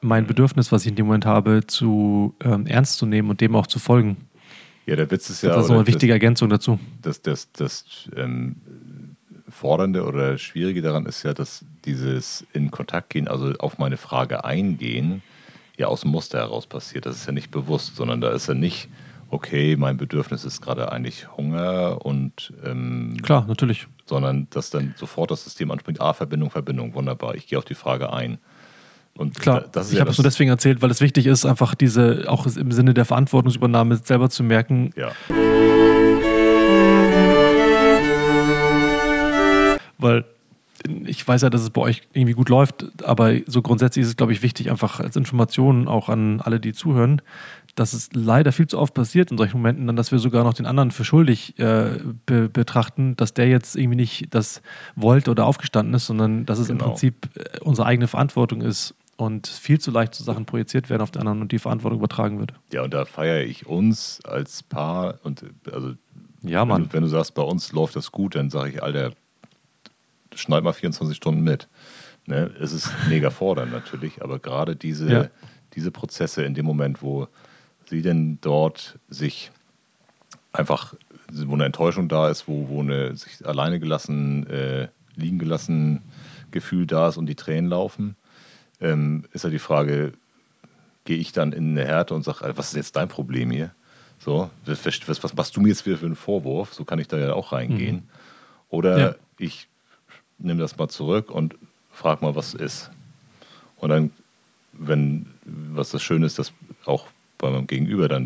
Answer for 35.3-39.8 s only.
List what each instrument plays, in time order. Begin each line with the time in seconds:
35.30 cello A2, viola C#4, violin E4 A4
36.19 cello A3, viola E4, violin A4 C#5
36.67 cello G3
37.08 cello F#3, viola D4, violin D5
37.33 cello D3
37.53 cello A3, violin E5
37.77 viola C#4
37.99 cello D3, viola D4, violin F#5
38.88 cello D4
39.31 violin G4 E5